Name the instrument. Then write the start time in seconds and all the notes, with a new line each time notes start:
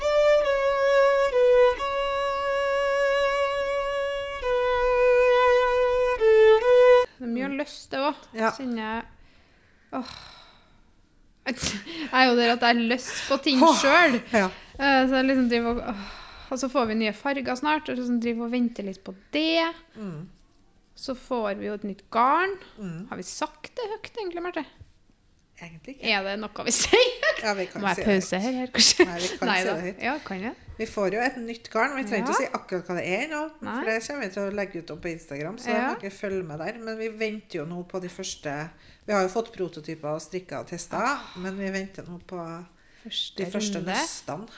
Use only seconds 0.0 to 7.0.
violin
0.00 D5
0.43 C#5
1.32 B4
1.78 C#5
4.42 B4
6.18 A4
6.61 B4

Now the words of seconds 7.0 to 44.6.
Det er mye å løste til òg. Ja. Kjenner jeg Åh. Er jo det at jeg har lyst på ting sjøl. Ja. Så jeg liksom driver og. Og så får vi nye farger snart, og så liksom driver og venter litt på det. Mm. Så får vi jo et nytt garn. Mm. Har vi sagt det høyt, egentlig, Marte? Egentlig ikke. Er det noe vi sier? Ja, vi kan Må jeg si det. pause her, her kanskje? Nei, vi kan si da. det høyt. Ja, kan jeg? Vi får jo et nytt garn, vi trenger ikke å si akkurat hva det er nå. Nei. For det kommer vi til å legge ut opp på Instagram, så Ja. dere må følge med der. Men vi venter jo nå på de første Vi har jo fått prototyper og strikka og testa, men vi venter nå på Første de første runde.